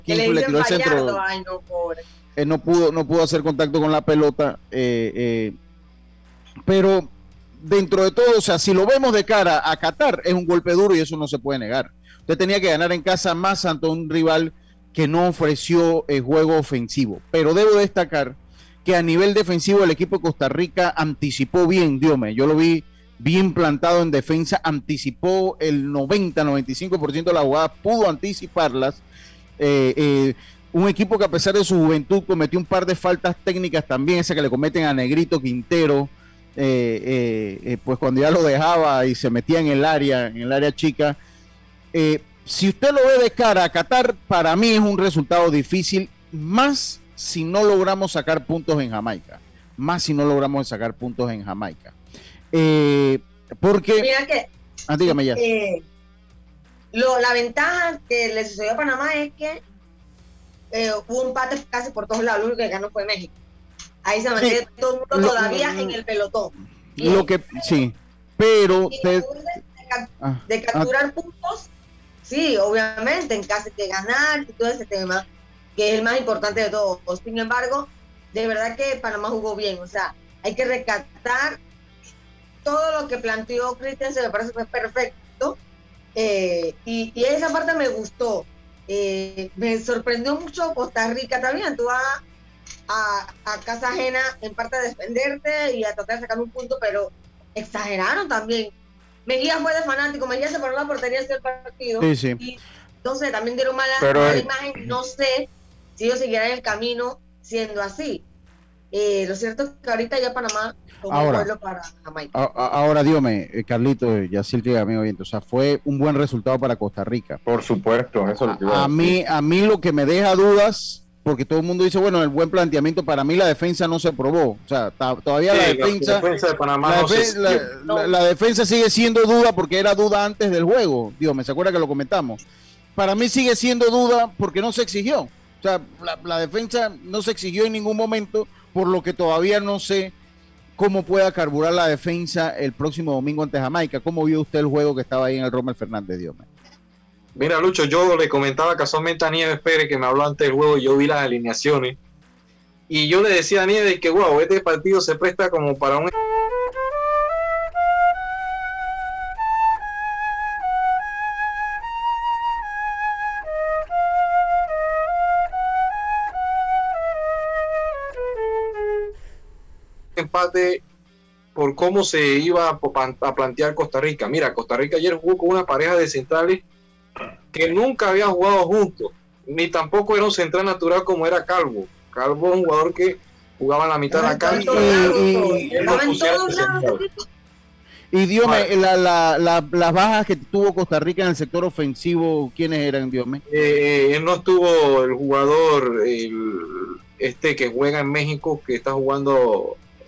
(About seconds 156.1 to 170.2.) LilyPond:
\new Staff \with { instrumentName = "flute" } { \time 4/4 \tempo 4 = 147 a'4 b'8 c''8 d''4 e''4 | f''4 fis''2. | a''4 gis''2 fis''4 | gis''2 ais''2 |
gis''2 dis''4 f''4~ | f''4 dis''4 f''4 fis''4 | gis''4 fis''4. e''8 dis''4~ | dis''4 cis''8 b'8 a'4 gis'4 | }